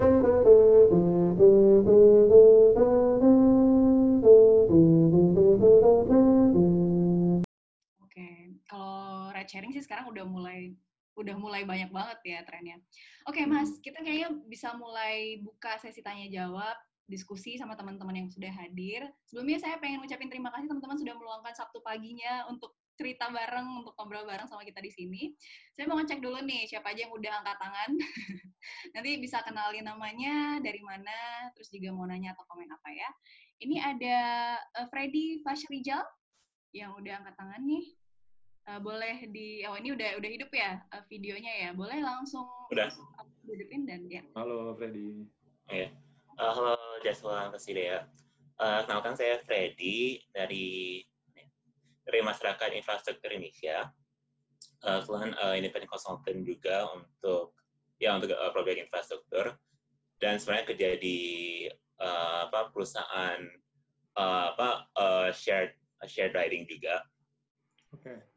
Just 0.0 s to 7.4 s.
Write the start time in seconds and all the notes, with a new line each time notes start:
0.00 C4
0.22 B3
0.44 A3
0.90 F3
1.38 G3
1.85 G#3
2.29 A3
2.75 B3
3.20 C4
4.22 A3
4.69 E3
5.12 F3
5.35 G3
5.60 A3
5.82 A#3
6.09 C4
6.53 F3